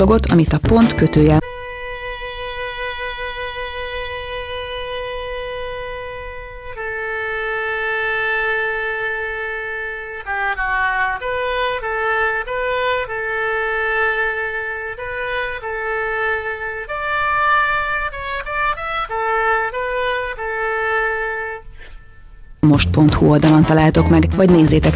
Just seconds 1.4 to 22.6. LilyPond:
\new Staff \with { instrumentName = "oboe" } { \time 4/4 \tempo 4 = 95 b'1~ | b'1~ | b'8 a'2.~ a'8~ | a'2 g'8 fis'4 b'8~ |
b'8 a'4 b'4 a'4.~ | a'4. b'4 a'4.~ | a'8 d''2 cis''8 d''8 e''8 | a'4 b'4 a'2 | }